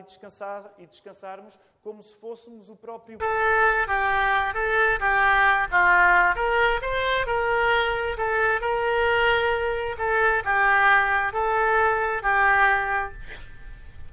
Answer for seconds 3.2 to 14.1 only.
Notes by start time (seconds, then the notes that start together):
3.20 A4
3.87 G4
4.54 A4
4.99 G4
5.71 F4
6.35 A#4
6.81 C5
7.26 A#4
8.17 A4
8.60 A#4
9.98 A4
10.44 G4
11.33 A4
12.22 G4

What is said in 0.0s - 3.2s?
descansar, e descansarmos como se fôssemos o próprio